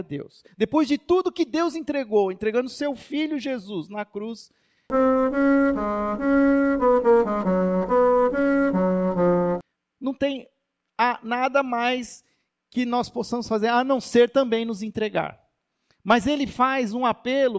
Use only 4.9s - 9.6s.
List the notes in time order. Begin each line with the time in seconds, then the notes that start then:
4.90 C4
5.30 C#4
5.74 G#3
6.17 C#4
6.78 B3
7.03 A#3
7.24 G#3
7.43 F#3
7.87 B3
8.31 C#4
8.72 F#3
9.14 F3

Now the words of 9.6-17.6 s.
não tem nada mais que nós possamos fazer a não ser também nos entregar. Mas ele faz um apelo